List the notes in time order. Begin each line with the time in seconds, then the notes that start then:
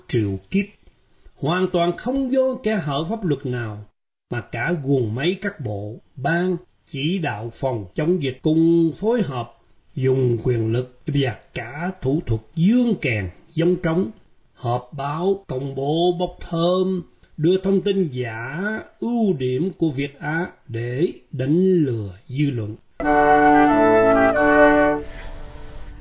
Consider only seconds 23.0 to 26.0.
23.00 D3 D4 F#4 F#5
23.53 G4
23.66 A2 A4 E5
23.99 C#4
24.14 G4
24.32 D3 D4 F#4 D5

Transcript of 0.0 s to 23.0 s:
triệu kíp, hoàn toàn không do kẻ hở pháp luật nào, mà cả guồng máy các bộ, ban, chỉ đạo phòng chống dịch cùng phối hợp dùng quyền lực và cả thủ thuật dương kèn giống trống họp báo công bố bốc thơm đưa thông tin giả ưu điểm của Việt Á để đánh lừa dư luận.